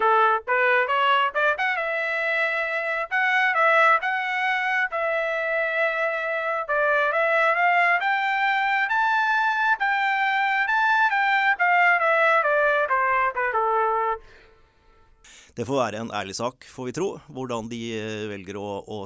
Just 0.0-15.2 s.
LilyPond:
\new Staff \with { instrumentName = "trumpet" } { \time 4/4 \tempo 4 = 135 a'4 b'4 cis''4 d''8 fis''8 | e''2. fis''4 | e''4 fis''2 e''4~ | e''2. d''4 |
e''4 f''4 g''2 | a''2 g''2 | a''4 g''4 f''4 e''4 | d''4 c''4 b'8 a'4. | }